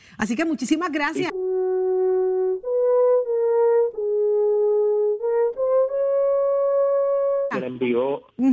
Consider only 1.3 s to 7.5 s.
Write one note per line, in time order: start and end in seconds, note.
1.30 2.60 F#4
2.63 3.25 B4
3.25 3.90 A#4
3.93 5.20 G#4
5.20 5.52 A#4
5.56 5.88 C5
5.88 7.51 C#5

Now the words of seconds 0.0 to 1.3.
Así que muchísimas gracias.